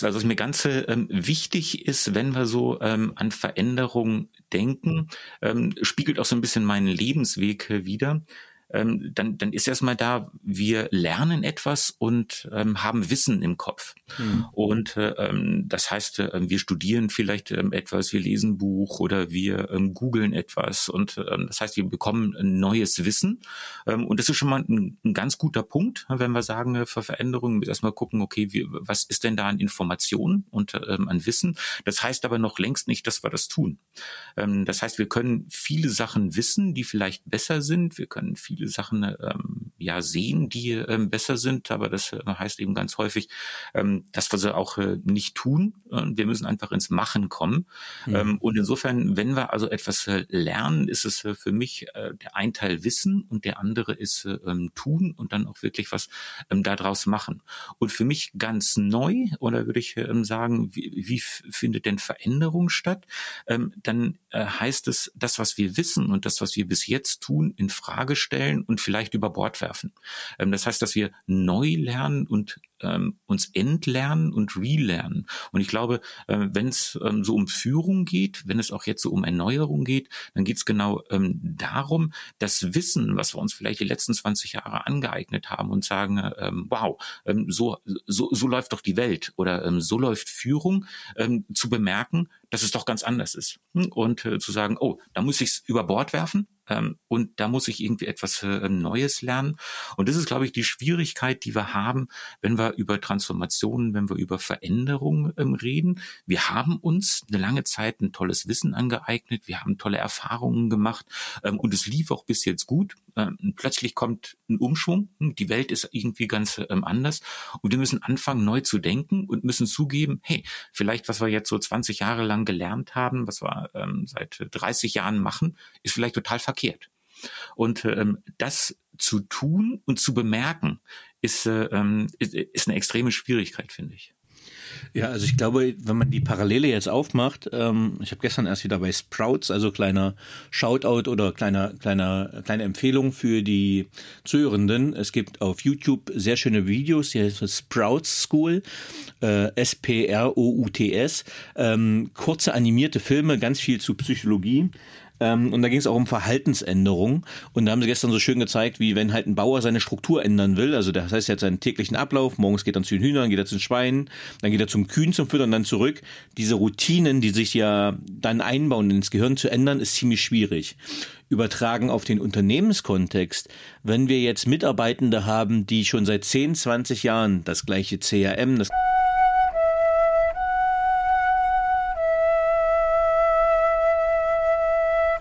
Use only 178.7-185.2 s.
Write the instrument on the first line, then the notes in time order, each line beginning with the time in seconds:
flute
178.70 F#5
179.52 E5
180.33 F#5
181.95 E5